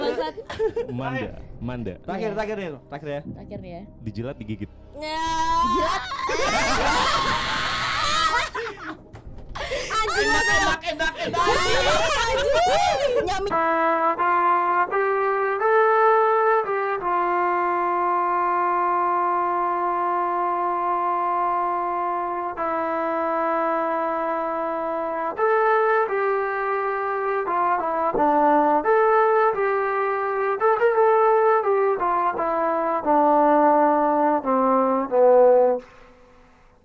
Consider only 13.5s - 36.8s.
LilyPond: \new Staff \with { instrumentName = "trombone" } { \time 4/4 \tempo 4 = 86 e'4 f'4 g'4 a'4~ | a'8 g'8 f'2.~ | f'1~ | f'4 e'2.~ |
e'4 a'4 g'2 | f'8 e'8 d'4 a'4 g'4~ | g'8 a'16 ais'16 a'4 g'8 f'8 e'4 | d'2 c'4 b4 | }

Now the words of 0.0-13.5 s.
bangsat. Manda. Manda. Terakhir, terakhir nih, terakhir ya Terakhir nih ya. Dijilat, digigit. Ya. Anjing enak enak enak enak. Nyami